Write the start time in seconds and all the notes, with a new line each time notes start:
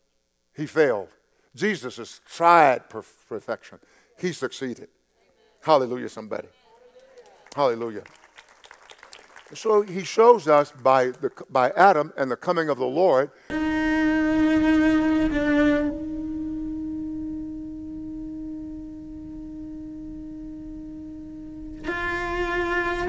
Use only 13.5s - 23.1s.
13.50 D#4
15.31 D4
15.89 D#4
21.87 F4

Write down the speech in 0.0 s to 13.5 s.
He failed. Jesus has tried perfection. He succeeded. Hallelujah, somebody. Hallelujah. So he shows us by, the, by Adam and the coming of the Lord